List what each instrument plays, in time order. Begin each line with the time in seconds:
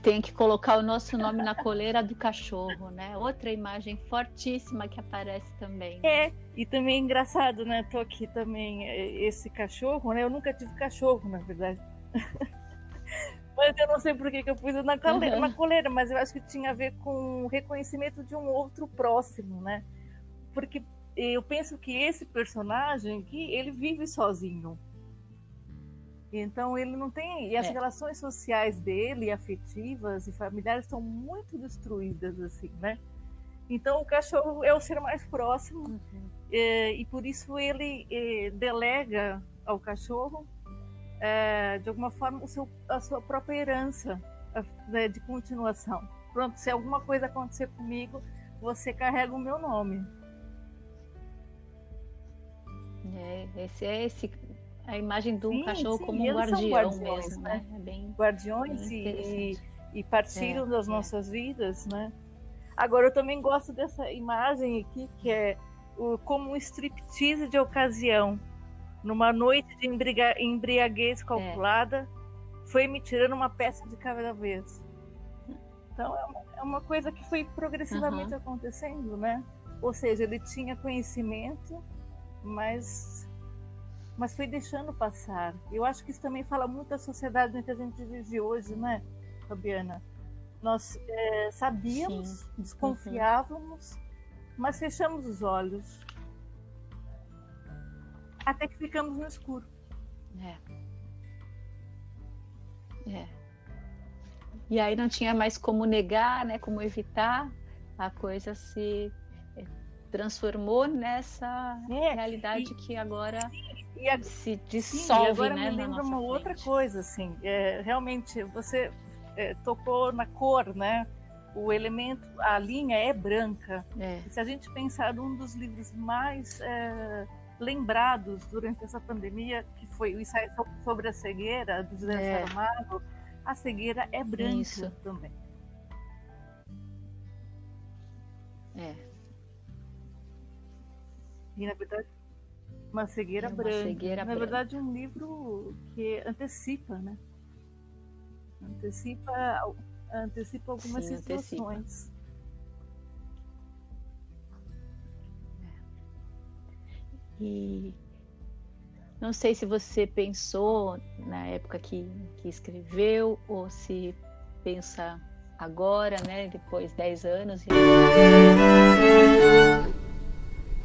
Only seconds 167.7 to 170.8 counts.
167.70 cello D3, viola D4, violin F#4 D5
168.13 cello F#3, violin A4
168.55 cello G3, violin B4 E5
168.96 cello A3, viola C#4, violin A4
169.39 cello D3, viola A3, violin F#5